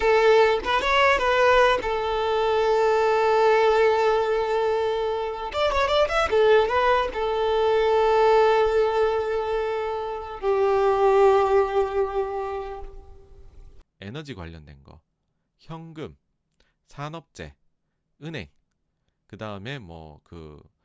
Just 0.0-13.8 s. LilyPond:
\new Staff \with { instrumentName = "violin" } { \time 4/4 \tempo 4 = 150 a'4. b'8 cis''4 b'4~ | b'8 a'2.~ a'8~ | a'1~ | a'4.~ a'16 d''8 cis''8 d''8 e''8 a'16~ |
a'8. b'4 a'2~ a'16~ | a'1~ | a'2 g'2~ | g'1 | }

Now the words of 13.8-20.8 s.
에너지 관련된 거, 현금, 산업재, 은행, 그 다음에 뭐 그